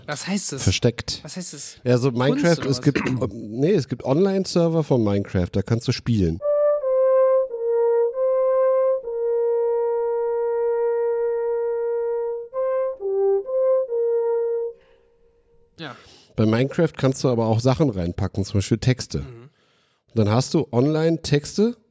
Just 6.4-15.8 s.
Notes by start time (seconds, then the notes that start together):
6.40 D5
6.81 C5
7.49 A#4
8.13 C5
9.03 A#4
12.52 C5
13.00 G4
13.44 C5
13.88 A#4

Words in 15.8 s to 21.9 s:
Ja. Bei Minecraft kannst du aber auch Sachen reinpacken, zum Beispiel Texte. Mhm. Und dann hast du Online-Texte,